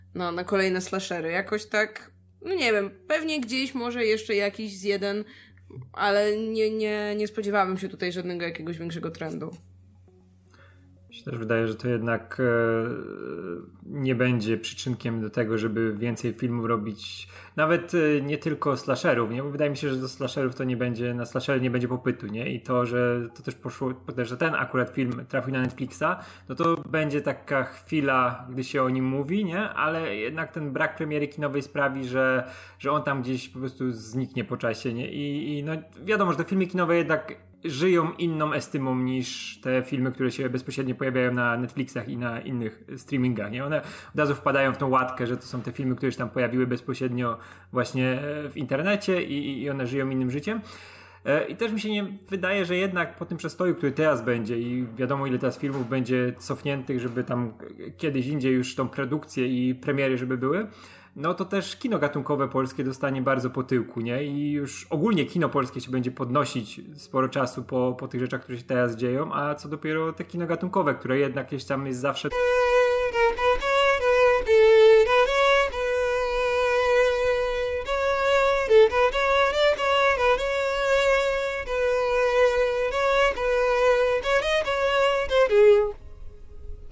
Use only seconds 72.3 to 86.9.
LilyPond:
\new Staff \with { instrumentName = "violin" } { \time 4/4 \tempo 4 = 141 b'2 ais'8 b'8 cis''4 | b'4 a'4. b'8 cis''4 | b'1~ | b'4 cis''2 a'8 b'8 |
cis''4 d''8 cis''4 b'8 cis''4~ | cis''2 b'2~ | b'4 cis''4 b'2 | cis''8 dis''8 cis''4. c''8 gis'4 | }